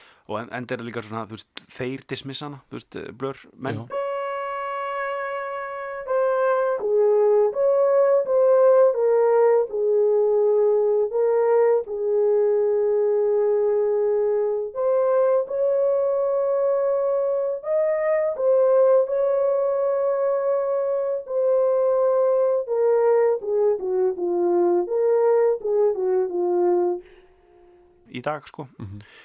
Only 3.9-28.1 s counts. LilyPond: \new Staff \with { instrumentName = "horn" } { \time 4/4 \tempo 4 = 83 cis''2. c''4 | gis'4 cis''4 c''4 ais'4 | gis'2 ais'4 gis'4~ | gis'2. c''4 |
cis''2. dis''4 | c''4 cis''2. | c''2 ais'4 gis'8 fis'8 | f'4 ais'4 gis'8 fis'8 f'4 | }